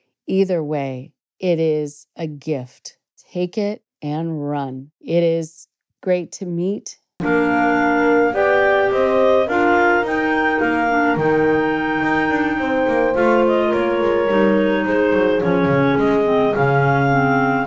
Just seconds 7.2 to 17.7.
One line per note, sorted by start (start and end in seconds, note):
7.20 8.34 A#3
7.20 8.32 D4
7.20 8.34 A#4
7.20 8.34 F5
8.32 8.90 B3
8.32 9.46 G4
8.32 8.90 D5
8.32 8.90 G5
8.91 9.47 C4
8.91 9.46 C5
8.91 9.48 D#5
9.46 10.02 D4
9.46 10.03 F4
9.46 12.57 A#4
9.46 10.04 F5
10.02 10.59 D#4
10.02 10.88 D#4
10.02 10.60 G5
10.60 11.16 A#3
10.60 11.16 F5
10.88 11.17 D4
11.16 12.01 D#3
11.16 13.14 D#4
11.16 13.15 G5
12.02 12.29 D#4
12.29 12.57 D4
12.57 12.86 C4
12.57 13.67 C5
12.87 13.15 A#3
13.14 13.72 A3
13.14 14.27 F4
13.14 13.43 F5
13.47 13.73 D#5
13.67 14.80 A#4
13.73 14.00 A#3
13.73 14.86 C#5
14.00 14.28 G#3
14.28 14.84 G3
14.28 15.41 D#4
14.85 15.13 G#3
14.85 17.66 G#4
14.85 15.41 C5
15.13 15.41 F#3
15.41 15.65 F3
15.41 16.23 C#4
15.41 15.97 C#5
15.65 15.93 C#3
15.98 16.54 G#3
15.98 16.55 D#5
16.23 16.52 C4
16.55 17.66 C#3
16.55 17.10 C#4
16.55 17.66 F5
17.10 17.66 C4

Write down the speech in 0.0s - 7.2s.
Either way, it is a gift. Take it and run. It is great to meet